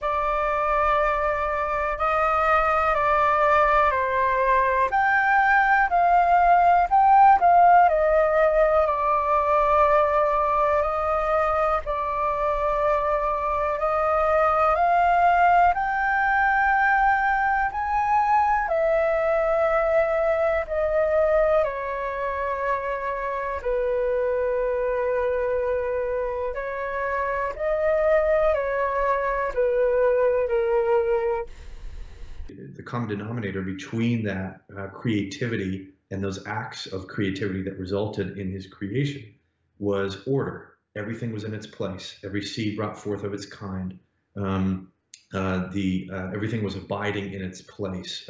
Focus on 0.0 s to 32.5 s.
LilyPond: \new Staff \with { instrumentName = "flute" } { \time 4/4 \tempo 4 = 61 d''2 dis''4 d''4 | c''4 g''4 f''4 g''8 f''8 | dis''4 d''2 dis''4 | d''2 dis''4 f''4 |
g''2 gis''4 e''4~ | e''4 dis''4 cis''2 | b'2. cis''4 | dis''4 cis''4 b'4 ais'4 | }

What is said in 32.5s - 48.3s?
the common denominator between that uh, creativity and those acts of creativity that resulted in his creation was order. Everything was in its place. Every seed brought forth of its kind. Um, uh, the uh, everything was abiding in its place.